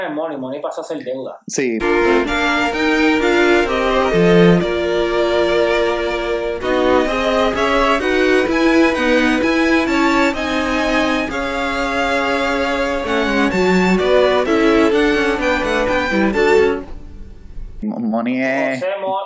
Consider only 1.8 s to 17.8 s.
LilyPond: <<
  \new Staff \with { instrumentName = "violin" } { \time 4/4 \tempo 4 = 128 ais'4 f''4 g''4 f''4 | dis''2 d''2~ | d''2~ d''16 dis''4.~ dis''16~ | dis''16 e''4 fis''4 gis''4 fis''8.~ |
fis''16 gis''4 a''4 gis''4.~ gis''16~ | gis''16 f''2.~ f''8. | fis''4 a''4 d''4 e''4 | fis''4 g''8 fis''8 g''4 a''4 | }
  \new Staff \with { instrumentName = "violin" } { \time 4/4 f'4 ais'2.~ | ais'8 c''16 ais'16 a'4 ais'2~ | ais'2~ ais'16 fis'4 dis''8.~ | dis''16 cis''4 b'2~ b'8.~ |
b'4~ b'16 cis''4 dis''4.~ dis''16~ | dis''16 cis''2.~ cis''8.~ | cis''2 b'4 a'4~ | a'4 b'2 a'4 | }
  \new Staff \with { instrumentName = "viola" } { \time 4/4 d'8 c'8 d'4 dis'4 f'4 | g'4 f'2.~ | f'2~ f'16 dis'4 gis'8.~ | gis'4~ gis'16 fis'4 e'4 b8.~ |
b16 e'2 dis'4.~ dis'16~ | dis'16 gis'2.~ gis'8. | cis'4 fis'2 e'4 | d'2~ d'8 e'8 fis'4 | }
  \new Staff \with { instrumentName = "cello" } { \time 4/4 ais8 a8 ais4 dis'4 d'4 | c'4 f4 ais2~ | ais2~ ais16 b4 c'8.~ | c'16 cis'4 dis'4 e'4 dis'8.~ |
dis'16 e'4 cis'4 c'4.~ c'16~ | c'16 cis'2.~ cis'8. | a8 gis8 fis4 b4 cis'4 | d'8 cis'8 b8 a8 b8 g8 d'8 cis'8 | }
>>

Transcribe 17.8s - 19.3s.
Money es. José, Mo-